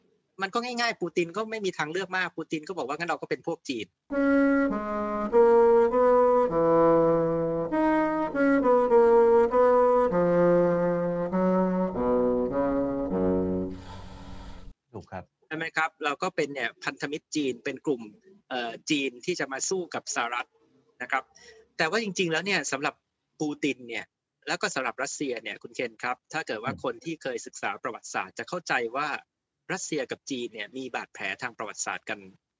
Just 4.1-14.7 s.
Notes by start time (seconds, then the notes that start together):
4.10 C#4
4.69 G#3
5.31 A#3
5.90 B3
6.48 E3
7.70 D#4
8.33 C#4
8.61 B3
8.88 A#3
9.50 B3
10.10 F3
11.31 F#3
11.93 B2
12.49 C#3
13.09 F#2